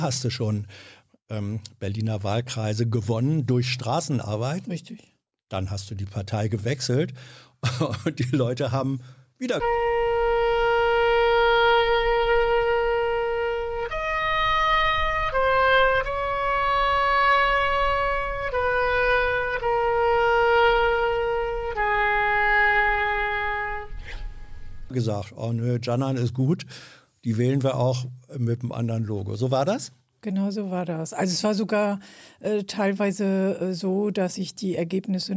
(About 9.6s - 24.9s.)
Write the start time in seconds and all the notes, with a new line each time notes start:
9.60 A#4
13.90 D#5
15.32 C5
16.04 C#5
18.52 B4
19.61 A#4
21.75 G#4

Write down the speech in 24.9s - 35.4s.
gesagt, oh nö, Janan ist gut, die wählen wir auch mit einem anderen Logo. So war das? Genau so war das. Also es war sogar äh, teilweise äh, so, dass ich die Ergebnisse